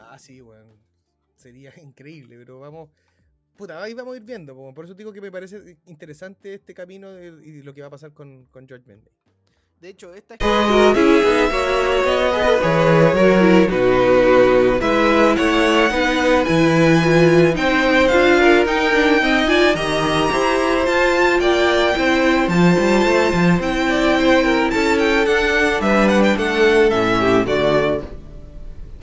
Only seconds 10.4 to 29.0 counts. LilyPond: <<
  \new Staff \with { instrumentName = "violin" } { \time 4/4 \tempo 4 = 109 dis''4 e''2 dis''4 | cis''2 b'2 | e''4 fis''2 gis''4~ | gis''4 g''4 f''4 g''4~ |
g''8 gis''8 ais''2 a''4 | g''2 a''2 | g''2 a''8 g''8 fis''4 | e''8 fis''16 g''16 fis''4 e''4 d''4 | }
  \new Staff \with { instrumentName = "violin" } { \time 4/4 b'8 ais'8 gis'4 cis''4. b'8~ | b'4 ais'4 fis'2 | b'4 cis''4 b'2~ | b'4 c''4. ais'4. |
dis''8 d''8 dis''4 c''2 | d''4 c''2.~ | c''8 d''8 c''8 ais'8 a'2 | b'4 a'4. g'8 fis'4 | }
  \new Staff \with { instrumentName = "viola" } { \time 4/4 gis'8 fis'8 e'8 dis'8 fis'4. gis'16 a'16 | gis'4 fis'8 e'8 dis'2 | e'2 dis'4 e'4 | f'4 dis'4 f'4 dis'8 d'8 |
c'8 f'8 g'2 f'4~ | f'4 e'4 f'2 | e'2. d'4~ | d'2 cis'4 a4 | }
  \new Staff \with { instrumentName = "cello" } { \time 4/4 gis4 cis'8 b8 ais4 b4 | e4 fis4 b,2 | gis4 a4 b4 e4~ | e4 c'4 d'4 dis'4~ |
dis'4 dis4 e'4 f'4 | ais4 c'4 f8 g8 a8 f8 | c'2 cis'4 d'4 | g4 a4 a,4 d4 | }
>>